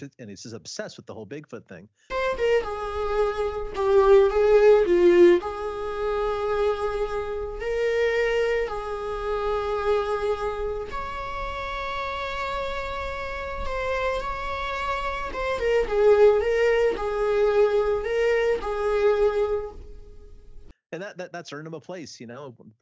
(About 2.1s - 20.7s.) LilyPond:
\new Staff \with { instrumentName = "viola" } { \time 4/4 \tempo 4 = 109 c''8 ais'8 gis'2 g'4 | gis'4 f'4 gis'2~ | gis'2 ais'2 | gis'1 |
cis''1~ | cis''4 c''4 cis''2 | c''8 ais'8 gis'4 ais'4 gis'4~ | gis'4 ais'4 gis'2 | }